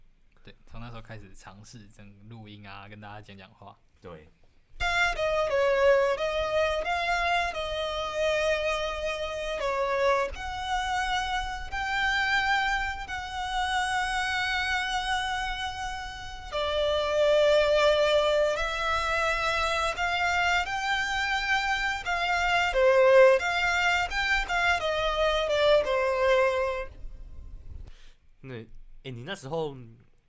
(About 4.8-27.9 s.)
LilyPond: \new Staff \with { instrumentName = "violin" } { \time 4/4 \tempo 4 = 87 f''8 dis''8 cis''4 dis''4 f''4 | dis''2. cis''4 | fis''2 g''2 | fis''1~ |
fis''4 d''2. | e''2 f''4 g''4~ | g''4 f''4 c''4 f''4 | g''8 f''8 dis''4 d''8 c''4. | }